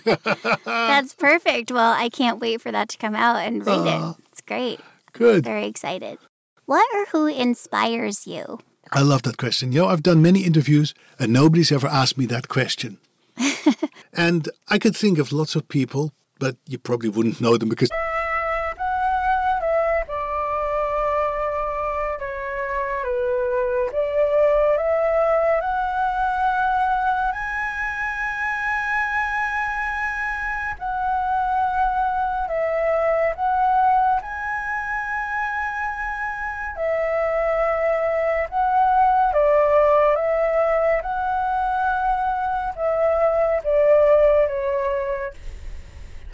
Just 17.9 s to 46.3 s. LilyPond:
\new Staff \with { instrumentName = "flute" } { \time 4/4 \tempo 4 = 70 e''4 fis''4 e''8 d''4.~ | d''4 cis''4 b'4 d''4 | e''4 fis''2 gis''4~ | gis''2. fis''4~ |
fis''4 e''4 fis''4 gis''4~ | gis''2 e''2 | fis''4 d''4 e''4 fis''4~ | fis''4 e''4 d''4 cis''4 | }